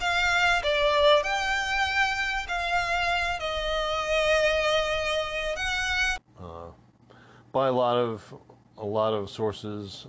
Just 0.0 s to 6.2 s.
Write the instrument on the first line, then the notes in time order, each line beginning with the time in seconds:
violin
0.00 F5
0.63 D5
1.23 G5
2.47 F5
3.39 D#5
5.56 F#5